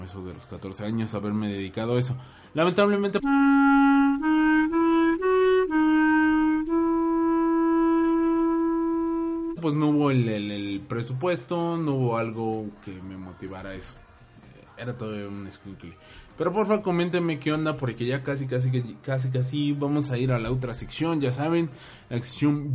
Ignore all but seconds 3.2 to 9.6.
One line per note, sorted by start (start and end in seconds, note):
3.20 4.18 C#4
4.18 4.68 D#4
4.68 5.17 E4
5.18 5.66 F#4
5.66 6.64 D#4
6.64 9.56 E4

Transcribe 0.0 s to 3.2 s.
eso de los 14 años, haberme dedicado a eso. Lamentablemente